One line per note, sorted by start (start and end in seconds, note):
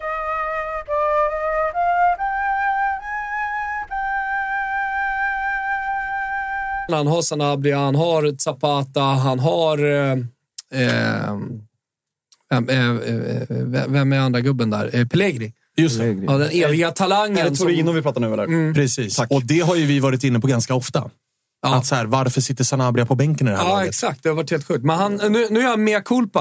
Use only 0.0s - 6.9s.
0.00 0.84 D#5
0.87 1.28 D5
1.28 1.71 D#5
1.73 2.16 F5
2.17 2.99 G5
2.99 3.85 G#5
3.89 6.88 G5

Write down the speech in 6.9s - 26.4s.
Han har Sanabria, han har Zapata, han har... Eh, eh, vem, eh, eh, vem är andra gubben där? Eh, Pellegri. Just det. Ja, den eviga talangen. Är det Torino som, vi pratar nu eller? Mm. Precis. Och det har ju vi varit inne på ganska ofta. Ja. Att så här, varför sitter Sanabria på bänken i det här Ja, laget? exakt. Det har varit helt sjukt. Men han, nu, nu är han med culpa